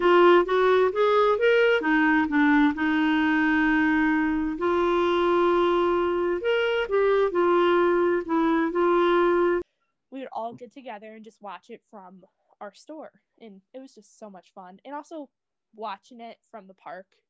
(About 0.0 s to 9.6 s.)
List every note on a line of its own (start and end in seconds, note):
0.00 0.45 F4
0.45 0.91 F#4
0.92 1.38 G#4
1.38 1.81 A#4
1.81 2.27 D#4
2.28 2.73 D4
2.74 4.57 D#4
4.58 6.41 F4
6.41 6.86 A#4
6.88 7.31 G4
7.31 8.22 F4
8.25 8.71 E4
8.71 9.62 F4